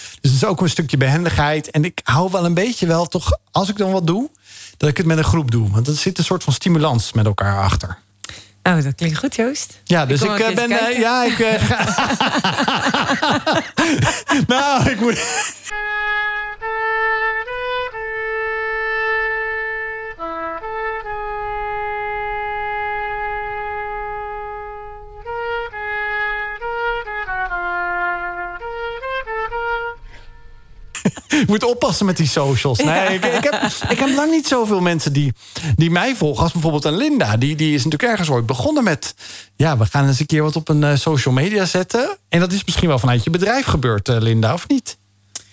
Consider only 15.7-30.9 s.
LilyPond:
\new Staff \with { instrumentName = "oboe" } { \time 4/4 \tempo 4 = 135 gis'2 a'2 | b'4 a'2.~ | a'2 e'4 a'4 | gis'1~ |
gis'1~ | gis'4. ais'4 gis'4.~ | gis'8 ais'4 gis'8 fis'8 f'4.~ | f'4 ais'4 c''8 a'8 ais'4 | }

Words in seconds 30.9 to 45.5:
moet oppassen met die socials. Nee, ja. ik, ik, heb, ik heb lang niet zoveel mensen die, die mij volgen. Als bijvoorbeeld een Linda. Die, die is natuurlijk ergens ooit begonnen met. Ja, we gaan eens een keer wat op een uh, social media zetten. En dat is misschien wel vanuit je bedrijf gebeurd, Linda, of niet?